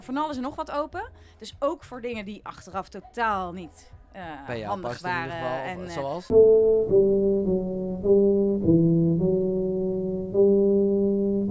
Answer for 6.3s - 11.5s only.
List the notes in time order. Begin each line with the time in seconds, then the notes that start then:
6.30 A3
6.89 G3
7.45 F#3
8.03 G3
8.64 E3
9.18 F#3
10.33 G3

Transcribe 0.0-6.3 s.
van alles en nog wat open. Dus ook voor dingen die achteraf totaal niet eh, Bij handig waren. geval, en, eh, zoals?